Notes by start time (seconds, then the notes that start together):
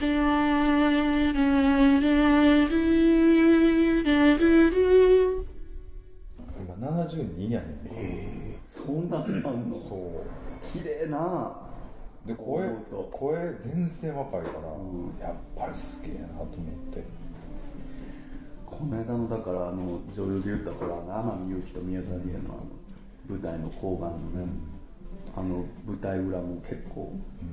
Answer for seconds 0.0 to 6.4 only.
0.00 D4
1.34 C#4
2.01 D4
2.70 E4
4.04 D4
4.39 E4
4.71 F#4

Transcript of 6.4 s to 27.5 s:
今72やねん、そんなのあんの？そう。綺麗なで声声全然若いから、ん。やっぱりすげえなと思って。この間のだからあの女優で言ったほら天海祐希と宮沢りえのあの舞台の交番のね、あの舞台裏も結構